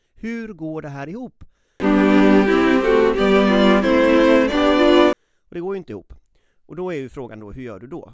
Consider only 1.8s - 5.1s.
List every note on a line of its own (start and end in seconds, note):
1.80 2.48 G3
1.80 2.47 B3
1.80 2.46 D4
1.80 3.14 G4
2.46 3.14 C4
2.46 2.81 C4
2.46 2.80 E4
2.82 3.15 A3
2.82 3.14 F#4
3.14 3.83 G3
3.14 3.82 B3
3.14 3.47 G4
3.14 3.82 D5
3.49 3.81 F4
3.81 4.49 A3
3.81 4.48 C4
3.81 4.48 E4
3.81 4.47 C5
4.47 5.13 B3
4.47 5.13 D4
4.47 4.77 G4
4.47 5.13 D5
4.77 5.11 F4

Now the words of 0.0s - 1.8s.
Hur går det här ihop?